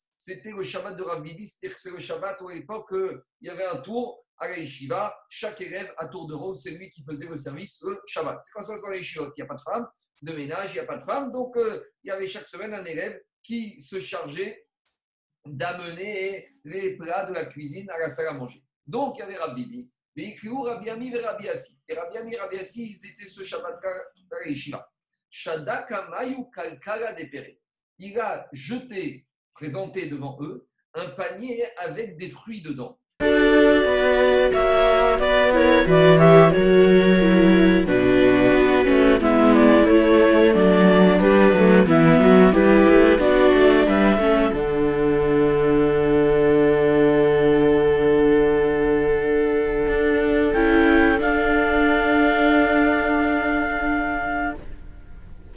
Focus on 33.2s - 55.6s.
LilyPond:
<<
  \new Staff \with { instrumentName = "clarinet" } { \time 4/4 \tempo 4 = 90 d''2 e''4 d''8 cis''8 | d''8 e''8 cis''2 b'4~ | b'4 e''8 d''8 cis''4 d''4 | b'4 e''4 b'4 d''4 |
e''4 fis''2.~ | fis''1~ | fis''2 g''4 f''4~ | f''1 | }
  \new Staff \with { instrumentName = "viola" } { \time 4/4 a'4 b'4 cis''4 b'8 ais'8 | b'8 cis''8 ais'2 fis'4~ | fis'4 e'2 d'4~ | d'4 e'8 fis'8 g'4 fis'4 |
b'8 a'2.~ a'8~ | a'1~ | a'1~ | a'1 | }
  \new Staff \with { instrumentName = "viola" } { \time 4/4 fis'2.~ fis'8 e'8 | fis'8 g'8 fis'4 e'4 d'4~ | d'8 cis'8 b4 a2 | g8 a8 b4 e'4 d'4~ |
d'8 cis'8 d'2.~ | d'1~ | d'2 e'4 d'4~ | d'1 | }
  \new Staff \with { instrumentName = "cello" } { \time 4/4 d'4 b4 ais4 b4 | e4 fis2 b,4 | b8 a8 gis4 a4 fis4 | g8 fis8 e8 fis8 g8 a8 b8 a8 |
g8 a8 d2.~ | d1~ | d4 d'4 cis'4 d'4~ | d'1 | }
>>